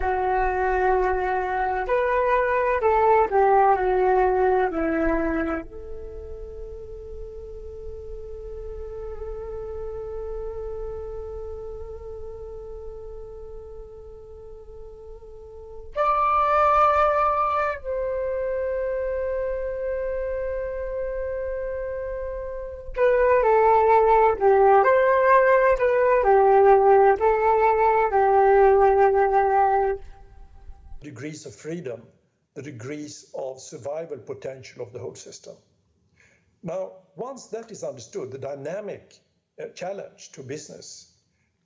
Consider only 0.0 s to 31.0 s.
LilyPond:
\new Staff \with { instrumentName = "flute" } { \time 4/4 \tempo 4 = 64 fis'2 b'4 a'8 g'8 | fis'4 e'4 a'2~ | a'1~ | a'1~ |
a'4 d''2 c''4~ | c''1~ | c''8 b'8 a'4 g'8 c''4 b'8 | g'4 a'4 g'2 | }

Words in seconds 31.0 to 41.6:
degrees of freedom, the degrees of survival potential of the whole system. Now, once that is understood, the dynamic uh, challenge to business,